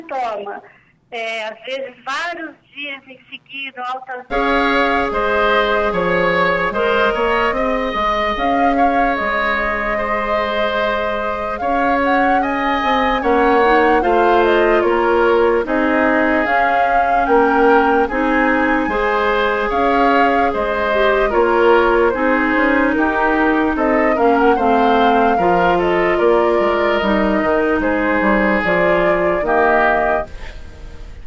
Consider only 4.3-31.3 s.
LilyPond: <<
  \new Staff \with { instrumentName = "flute" } { \time 4/4 \tempo 4 = 74 f''4 dis''4 cis''4 dis''4~ | dis''4 f''4 dis''2~ | dis''4 f''8 fis''8 gis''4 fis''4 | f''8 dis''8 cis''4 dis''4 f''4 |
g''4 gis''2 f''4 | dis''4 cis''4 c''4 ais'4 | dis''8 f''16 fis''16 f''4. dis''8 d''4 | dis''4 c''4 d''4 dis''4 | }
  \new Staff \with { instrumentName = "oboe" } { \time 4/4 cis''4 c''4 cis''4 c''8 cis''8 | dis''4. cis''4. c''4~ | c''4 cis''4 dis''4 cis''4 | c''4 ais'4 gis'2 |
ais'4 gis'4 c''4 cis''4 | c''4 ais'4 gis'4 g'4 | a'8 ais'8 c''4 ais'8 a'8 ais'4~ | ais'4 gis'2 g'4 | }
  \new Staff \with { instrumentName = "clarinet" } { \time 4/4 gis'2. ais'4 | gis'1~ | gis'2. cis'8 dis'8 | f'2 dis'4 cis'4~ |
cis'4 dis'4 gis'2~ | gis'8 g'8 f'4 dis'2~ | dis'8 cis'8 c'4 f'2 | dis'2 f'4 ais4 | }
  \new Staff \with { instrumentName = "bassoon" } { \time 4/4 cis'4 gis4 f4 gis8 ais8 | c'8 gis8 cis'4 gis2~ | gis4 cis'4. c'8 ais4 | a4 ais4 c'4 cis'4 |
ais4 c'4 gis4 cis'4 | gis4 ais4 c'8 cis'8 dis'4 | c'8 ais8 a4 f4 ais8 gis8 | g8 dis8 gis8 g8 f4 dis4 | }
>>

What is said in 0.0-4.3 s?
toma é, às vezes vários dias em seguida, altas